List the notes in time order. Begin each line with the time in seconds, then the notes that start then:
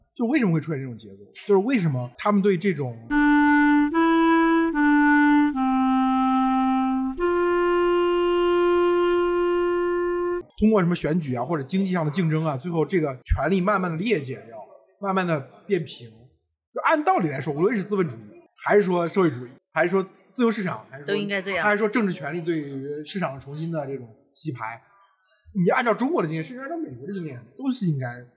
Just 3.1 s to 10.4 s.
3.10 D4
3.91 E4
4.72 D4
5.52 C4
7.17 F4